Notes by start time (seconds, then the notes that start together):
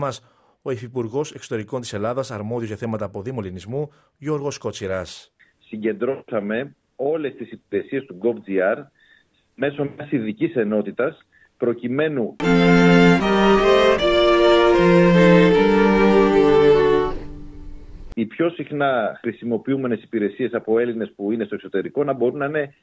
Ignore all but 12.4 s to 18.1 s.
12.40 F3 C4 A4 F5
13.19 G3 G4 A#4 D#5
13.60 A3 C5
13.98 A#3 F4 D5
14.37 A#4
14.73 F3 C5
15.13 D#4 A4
15.53 G3 D4 A#4
15.96 G4
16.31 D3 A4
16.73 F#4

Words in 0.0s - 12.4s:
μας ο Υφυπουργός Εξωτερικών της Ελλάδας, αρμόδιος για θέματα αποδήμου ελληνισμού, Γιώργος Κότσιρας. Συγκεντρώσαμε όλες τις υπηρεσίες του GovGR μέσω μιας ειδικής ενότητας προκειμένου